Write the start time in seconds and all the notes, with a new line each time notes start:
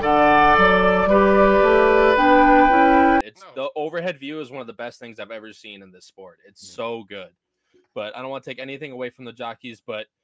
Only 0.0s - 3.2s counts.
0.00 D3 A4 D5 F#5
0.57 F#3 D5
1.06 G3 G4 B4
1.62 A3
2.16 B3 D4 G5
2.69 C#4 E4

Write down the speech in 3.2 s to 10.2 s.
It's No. the overhead view is one of the best things I've ever seen in this sport. It's so good. But I don't want to take anything away from the jockeys, but